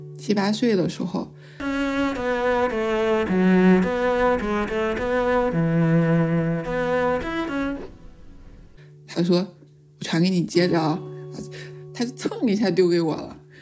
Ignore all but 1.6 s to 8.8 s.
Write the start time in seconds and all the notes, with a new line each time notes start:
1.60 C#4
2.16 B3
2.70 A3
3.28 F#3
3.83 B3
4.40 G#3
4.68 A3
4.97 B3
5.52 E3
6.64 B3
7.23 E4
7.48 C#4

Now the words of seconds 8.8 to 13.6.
他说我传给你接着啊，他就蹭一下丢给我了，